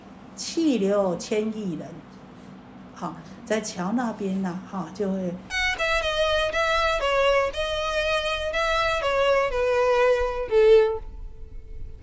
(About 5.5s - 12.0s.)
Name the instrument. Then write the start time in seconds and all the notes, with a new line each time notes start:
violin
5.50 F#5
5.79 E5
6.01 D#5
6.52 E5
7.00 C#5
7.53 D#5
8.52 E5
9.01 C#5
9.50 B4
10.49 A4